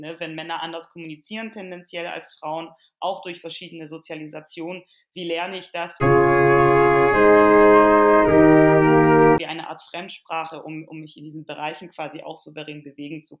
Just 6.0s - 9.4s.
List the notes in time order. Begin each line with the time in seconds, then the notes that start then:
6.00 C#3 F4 G#4 C#5
7.11 G#3 D#4 C5
8.24 D#3 G4 A#4
8.82 A#3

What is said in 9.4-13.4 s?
wie eine Art Fremdsprache, um, um mich in diesen Bereichen quasi auch souverän bewegen zu